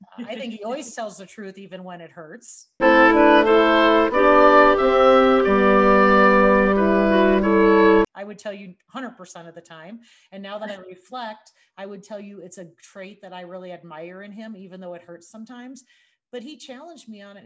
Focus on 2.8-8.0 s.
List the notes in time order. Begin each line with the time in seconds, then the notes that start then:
2.80 A3 C4 E4 A4
3.13 D4 B4
3.44 E4 A4 C5
4.09 B3 D4 G4 D5
4.77 C4 E5
5.44 G3 B3 D5
6.76 E4 B4
7.09 F#4
7.41 E4 A4 C#5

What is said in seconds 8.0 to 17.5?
I would tell you 100% of the time. And now that I reflect, I would tell you it's a trait that I really admire in him, even though it hurts sometimes. But he challenged me on it.